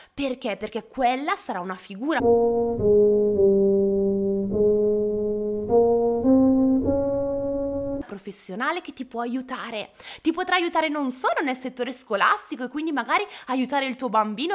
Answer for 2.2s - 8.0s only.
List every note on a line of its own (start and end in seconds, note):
2.20 2.78 A#3
2.78 3.34 G#3
3.34 4.50 G3
4.52 5.68 G#3
5.68 6.23 A#3
6.23 6.81 C4
6.84 8.00 C#4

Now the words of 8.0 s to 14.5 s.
professionale che ti può aiutare. Ti potrà aiutare non solo nel settore scolastico e quindi magari aiutare il tuo bambino